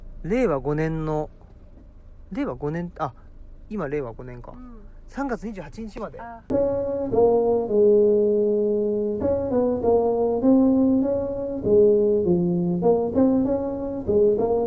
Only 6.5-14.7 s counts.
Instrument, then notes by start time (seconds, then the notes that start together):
tuba
6.50 C#4
7.11 A#3
7.68 G#3
9.21 C#4
9.50 B3
9.82 A#3
10.42 C4
11.01 C#4
11.64 G#3
12.24 F3
12.81 A#3
13.14 C4
13.44 C#4
14.06 G#3
14.38 A#3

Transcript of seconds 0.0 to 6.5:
令和5年の 令和5年あ 今令和5年か、うん。3月28日まであ。